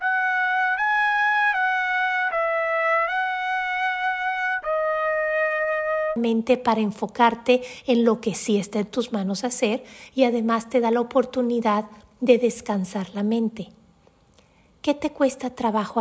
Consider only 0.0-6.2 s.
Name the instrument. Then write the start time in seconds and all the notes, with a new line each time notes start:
trumpet
0.00 F#5
0.77 G#5
1.53 F#5
2.31 E5
3.07 F#5
4.63 D#5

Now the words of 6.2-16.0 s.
mente para enfocarte en lo que sí está en tus manos hacer y además te da la oportunidad de descansar la mente. ¿Qué te cuesta trabajo